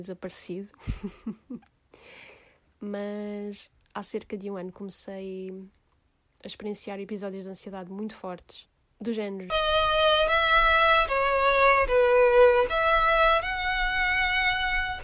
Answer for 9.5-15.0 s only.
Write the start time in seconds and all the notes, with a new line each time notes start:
9.50 D#5
10.28 E5
11.08 C#5
11.87 B4
12.69 E5
13.42 F#5